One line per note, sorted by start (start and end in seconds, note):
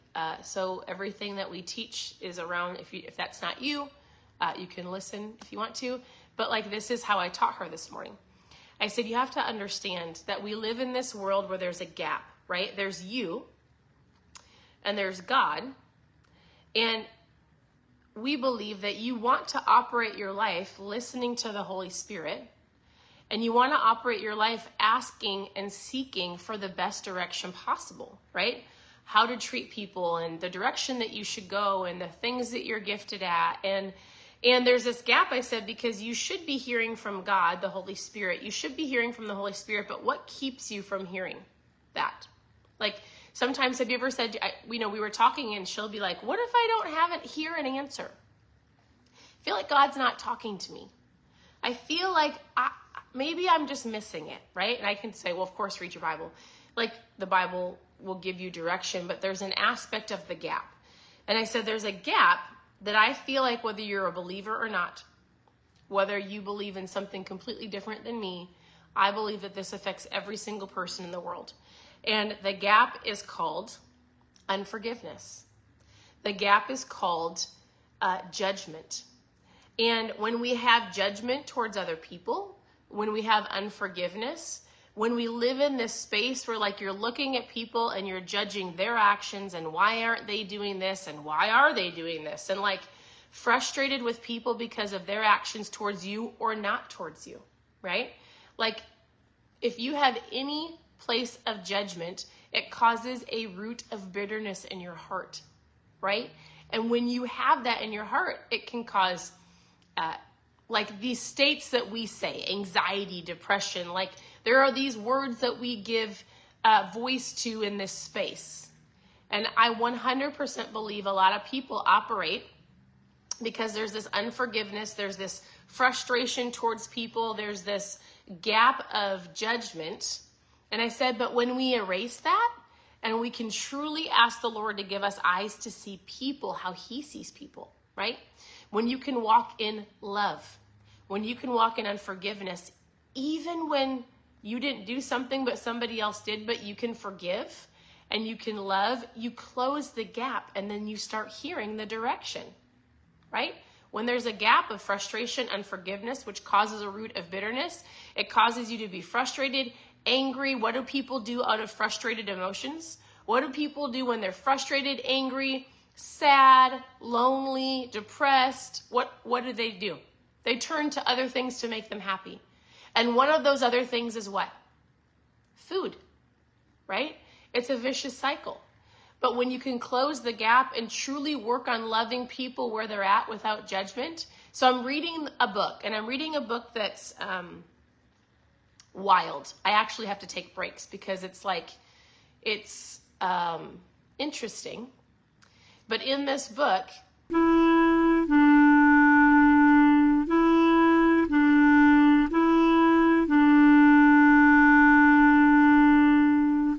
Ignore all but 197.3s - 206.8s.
197.30 198.26 E4
198.26 200.26 D4
200.26 201.26 E4
201.28 202.28 D4
202.30 203.26 E4
203.26 206.76 D4